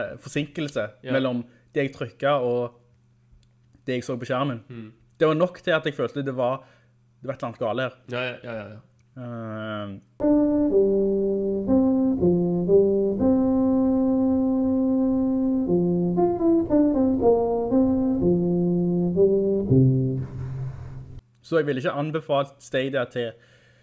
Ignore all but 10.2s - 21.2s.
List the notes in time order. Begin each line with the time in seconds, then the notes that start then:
10.20 D4
10.70 G3
11.67 C4
12.20 F3
12.67 G3
13.19 C4
15.67 F3
16.17 F4
16.39 E4
16.69 D4
16.93 C4
17.21 A#3
17.70 C4
18.20 F3
19.15 G3
19.69 C3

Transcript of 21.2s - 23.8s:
så jeg ville ikke anbefalt Stadia til